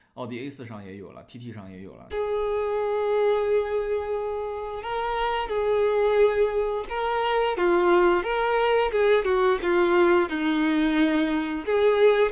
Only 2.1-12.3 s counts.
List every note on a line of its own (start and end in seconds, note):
2.10 4.82 G#4
4.82 5.48 A#4
5.48 6.85 G#4
6.89 7.57 A#4
7.57 8.23 F4
8.23 8.91 A#4
8.91 9.24 G#4
9.24 9.58 F#4
9.62 10.28 F4
10.28 11.65 D#4
11.65 12.31 G#4